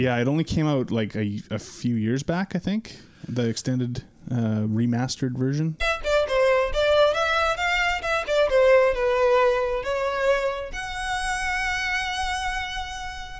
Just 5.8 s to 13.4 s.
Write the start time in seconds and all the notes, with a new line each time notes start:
5.80 E5
6.04 D5
6.27 C5
6.73 D5
7.14 E5
7.56 F5
8.02 E5
8.27 D5
8.49 C5
8.94 B4
9.83 C#5
10.72 F#5